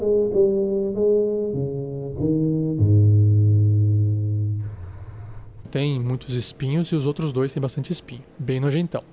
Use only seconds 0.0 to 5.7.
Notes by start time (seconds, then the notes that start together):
0.00 G#3
0.33 G3
0.94 G#3
1.53 C#3
2.19 D#3
2.78 G#2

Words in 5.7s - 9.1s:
tem muitos espinhos, e os outros dois têm bastante espinho. Bem nojentão.